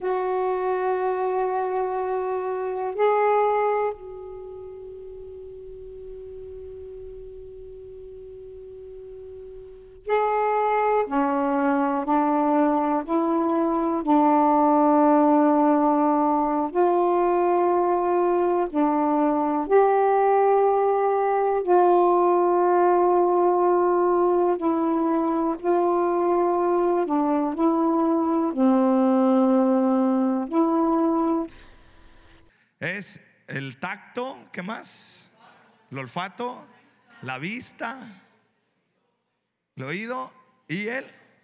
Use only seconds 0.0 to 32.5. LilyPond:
\new Staff \with { instrumentName = "saxophone" } { \time 4/4 \tempo 4 = 61 fis'2. gis'4 | fis'1~ | fis'2~ fis'16 gis'4 cis'8.~ | cis'16 d'4 e'4 d'4.~ d'16~ |
d'4 f'2 d'4 | g'2 f'2~ | f'4 e'4 f'4. d'8 | e'4 c'2 e'4 | }